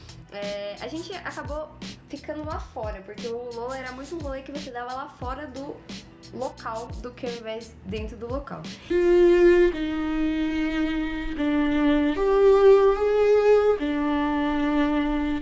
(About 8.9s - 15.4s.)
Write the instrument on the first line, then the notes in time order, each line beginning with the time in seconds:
viola
8.90 F4
9.73 D#4
11.37 D4
12.16 G4
12.95 G#4
13.79 D4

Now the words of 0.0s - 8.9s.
é, a gente acabou ficando lá fora, porque o Lola era muito um rolê que você dava lá fora do local do que ao invés dentro do local.